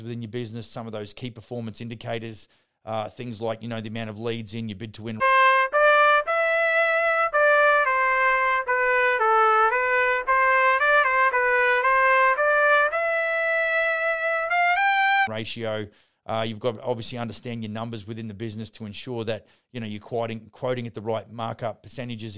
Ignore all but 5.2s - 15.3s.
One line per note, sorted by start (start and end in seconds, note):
5.20 5.71 C5
5.72 6.25 D5
6.26 7.32 E5
7.32 7.85 D5
7.85 8.65 C5
8.66 9.19 B4
9.19 9.70 A4
9.70 10.23 B4
10.27 10.79 C5
10.79 11.04 D5
11.04 11.30 C5
11.32 11.82 B4
11.82 12.35 C5
12.36 12.89 D5
12.91 14.49 E5
14.49 14.76 F5
14.76 15.27 G5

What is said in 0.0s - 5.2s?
within your business, some of those key performance indicators, uh, things like, you know, the amount of leads in, your bid to win